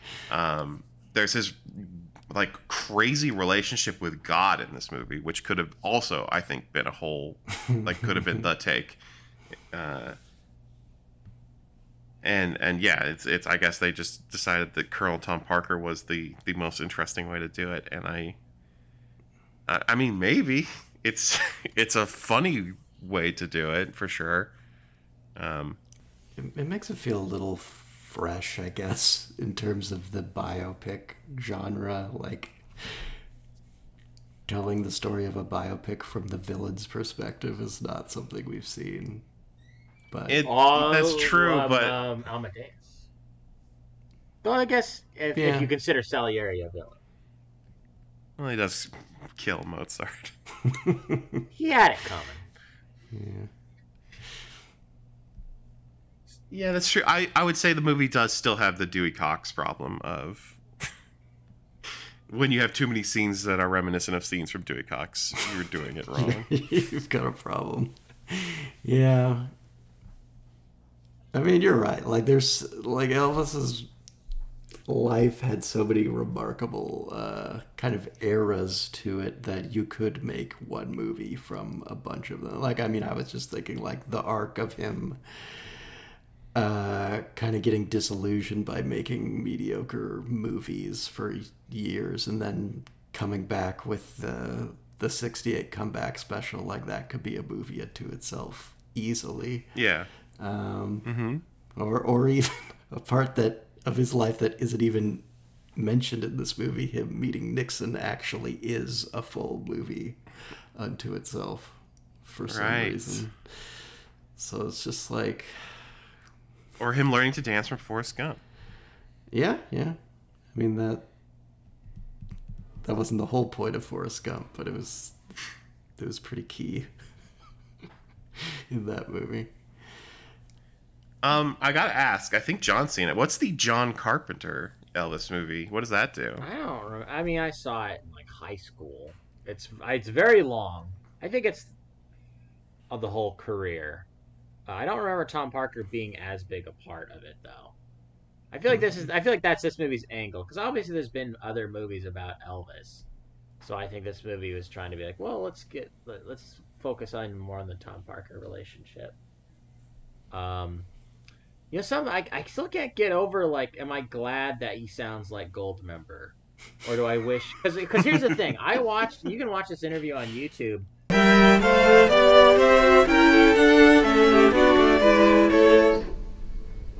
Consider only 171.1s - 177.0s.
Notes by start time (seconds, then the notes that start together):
171.10 G3 A#4 E5 G5
171.59 A3 A4 C5 F5
172.08 B3 G4 D5
172.56 C4 C5 E5
172.81 F#4
173.06 C#4 E4 A#4 G5
173.32 A4
173.55 D4 F#5
174.03 A3 C#4 E5
174.31 G4
174.51 B3 D4 F#4 D5
174.76 A3
175.00 G#3 E4 B4
175.49 A3 A4 C#5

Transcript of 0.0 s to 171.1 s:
um, there's his like crazy relationship with God in this movie, which could have also, I think, been a whole like could have been the take. Uh, and and yeah, it's it's. I guess they just decided that Colonel Tom Parker was the the most interesting way to do it, and I. I I mean, maybe it's it's a funny way to do it for sure. Um, It, it makes it feel a little fresh, I guess, in terms of the biopic genre. Like telling the story of a biopic from the villain's perspective is not something we've seen. But it Oh, that's true, um, but um, Amadeus. Well, I guess if, Yeah. if you consider Salieri a villain, well, he does kill Mozart. he had it coming. Yeah, that's true. I, I would say the movie does still have the Dewey Cox problem of when you have too many scenes that are reminiscent of scenes from Dewey Cox, you're doing it wrong. you've got a problem. Yeah. I mean, you're right. Like, there's like Elvis's life had so many remarkable uh, kind of eras to it that you could make one movie from a bunch of them. Like, I mean, I was just thinking like the arc of him uh, kind of getting disillusioned by making mediocre movies for years and then coming back with the the 68 comeback special like that could be a movie to itself easily yeah. um, or or even a part that of his life that isn't even mentioned in this movie. Him meeting Nixon actually is a full movie unto itself for some Right. reason. So it's just like, or him learning to dance from Forrest Gump. Yeah, yeah. I mean that that wasn't the whole point of Forrest Gump, but it was it was pretty key in that movie. Um, I gotta ask. I think John's seen it. What's the John Carpenter Elvis movie? What does that do? I don't. Remember. I mean, I saw it in like high school. It's it's very long. I think it's of the whole career. Uh, I don't remember Tom Parker being as big a part of it though. I feel like this is. I feel like that's this movie's angle because obviously there's been other movies about Elvis, so I think this movie was trying to be like, well, let's get let, let's focus on more on the Tom Parker relationship. Um, you know, some I, I still can't get over. Like, am I glad that he sounds like Goldmember, or do I wish? Because here's the thing: I watched. You can watch this interview on YouTube